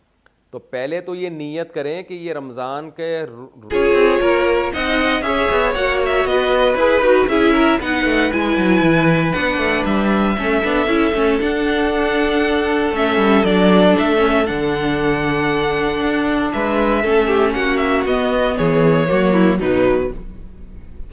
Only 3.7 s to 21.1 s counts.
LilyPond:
<<
  \new Staff \with { instrumentName = "violin" } { \time 4/4 \tempo 4 = 117 cis''2 fis''4 e''4 | fis''8 e''8 dis''4 b'4 e''4 | fis''4 gis''2 fis''4 | e''2. fis''4~ |
fis''2 e''4 d''4 | e''4 fis''2.~ | fis''4 e''2 fis''8 e''8 | dis''4 cis''2 b'4 | }
  \new Staff \with { instrumentName = "violin" } { \time 4/4 gis'4 ais'4 dis''4 cis''4~ | cis''4 b'2 gis'8 ais'8 | b'1~ | b'4 a'2.~ |
a'1~ | a'1~ | a'4 b'4 a'8 g'8 fis'4~ | fis'4 gis'4 fis'8 e'8 dis'4 | }
  \new Staff \with { instrumentName = "viola" } { \time 4/4 f'2 dis'4 gis'4 | fis'2 gis'8 fis'8 e'4 | dis'4 e'2 d'4~ | d'4 cis'8 d'8 e'8 cis'8 d'4~ |
d'2 cis'4 d'4~ | d'8 cis'8 d'2.~ | d'2 cis'2 | b2 ais4 fis4 | }
  \new Staff \with { instrumentName = "cello" } { \time 4/4 cis'8 c'8 ais4 c'4 cis'8 b8 | ais4 b4 e'8 dis'8 cis'4 | b8 a8 gis8 fis8 e4 b8 a8 | g4 a8 b8 cis'8 a8 d'4~ |
d'2 a8 g8 fis4 | a4 d2. | d'4 gis4 a4 ais4 | b4 e4 fis4 b,4 | }
>>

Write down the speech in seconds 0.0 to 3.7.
تو پہلے تو یہ نیت کریں کہ یہ رمضان کے